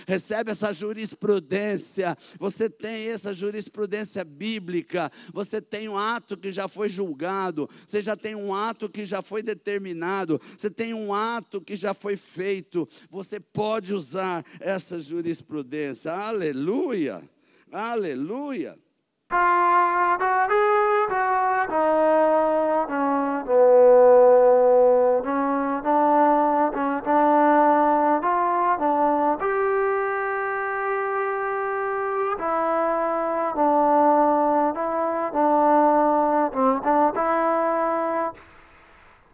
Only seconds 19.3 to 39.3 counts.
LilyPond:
\new Staff \with { instrumentName = "trombone" } { \time 4/4 \tempo 4 = 101 f'4. fis'8 gis'4 fis'4 | dis'2 cis'4 b4~ | b2 cis'4 d'4~ | d'8 cis'8 d'2 f'4 |
d'4 g'2.~ | g'2 e'2 | d'2 e'4 d'4~ | d'4 c'8 d'8 e'2 | }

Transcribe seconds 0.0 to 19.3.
Recebe essa jurisprudência, você tem essa jurisprudência bíblica, você tem um ato que já foi julgado, você já tem um ato que já foi determinado, você tem um ato que já foi feito, você pode usar essa jurisprudência. Aleluia! Aleluia!